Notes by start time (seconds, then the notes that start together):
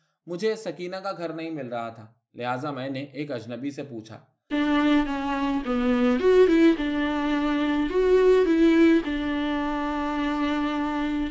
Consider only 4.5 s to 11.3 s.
4.51 D4
5.06 C#4
5.65 B3
6.19 F#4
6.47 E4
6.77 D4
7.89 F#4
8.45 E4
9.04 D4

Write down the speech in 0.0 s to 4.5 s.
مجھے سکینہ کا گھر نہیں مل رہا تھا۔ لہٰذا میں نے ایک اجنبی سے پوچھا۔